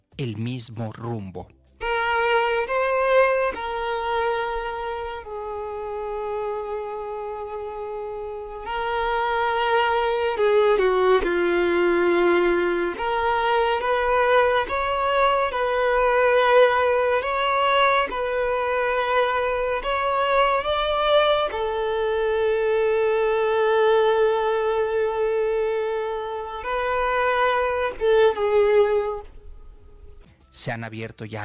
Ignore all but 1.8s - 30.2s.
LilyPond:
\new Staff \with { instrumentName = "violin" } { \time 4/4 \tempo 4 = 70 ais'4 c''4 ais'2 | gis'1 | ais'2 gis'8 fis'8 f'4~ | f'4 ais'4 b'4 cis''4 |
b'2 cis''4 b'4~ | b'4 cis''4 d''4 a'4~ | a'1~ | a'4 b'4. a'8 gis'4 | }